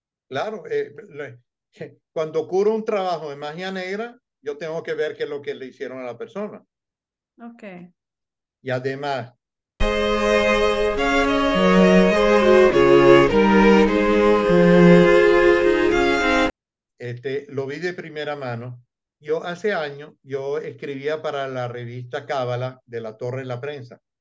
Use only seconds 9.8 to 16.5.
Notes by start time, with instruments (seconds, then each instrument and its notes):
9.80 cello G#3, viola G#4, violin C5 D#5
10.96 cello C#4, violin C#5 F5
11.27 violin D#5
11.54 cello F#3, viola A#4
12.09 cello G#3, viola G#4, violin C5
12.42 viola F#4
12.72 cello C#3, viola F4, violin G#4 C#5
13.27 cello G3, viola D#4, violin A#4
13.87 cello G#3, violin G#4 C5
14.48 cello F3, viola F4
15.04 cello F4
15.62 cello D#4
15.90 cello C#4, violin F5
16.19 cello C4, viola D#4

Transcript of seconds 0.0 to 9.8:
claro. eh, le- cuando ocurre un trabajo de magia negra, yo tengo que ver qué es lo que le hicieron a la persona. Ok. Y además,